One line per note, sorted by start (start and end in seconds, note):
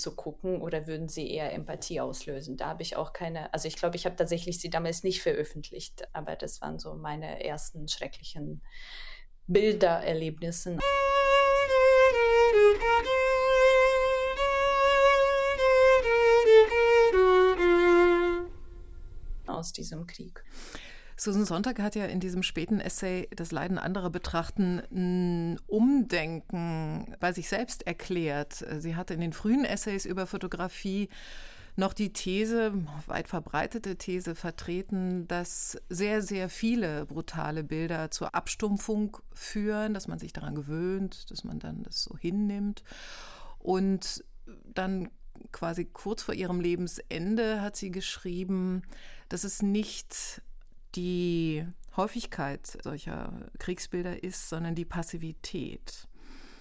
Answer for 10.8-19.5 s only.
10.80 11.68 C#5
11.68 12.12 C5
12.12 12.53 A#4
12.53 12.75 G#4
12.80 13.03 A#4
13.04 14.36 C5
14.36 15.57 C#5
15.57 16.02 C5
16.02 16.45 A#4
16.45 16.67 A4
16.69 17.12 A#4
17.12 17.57 F#4
17.57 18.46 F4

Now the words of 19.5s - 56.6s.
aus diesem Krieg. Susan Sonntag hat ja in diesem späten Essay Das Leiden anderer betrachten ein Umdenken bei sich selbst erklärt. Sie hatte in den frühen Essays über Fotografie noch die These, weit verbreitete These vertreten, dass sehr, sehr viele brutale Bilder zur Abstumpfung führen, dass man sich daran gewöhnt, dass man dann das so hinnimmt. Und dann quasi kurz vor ihrem Lebensende hat sie geschrieben, dass es nicht die Häufigkeit solcher Kriegsbilder ist, sondern die Passivität.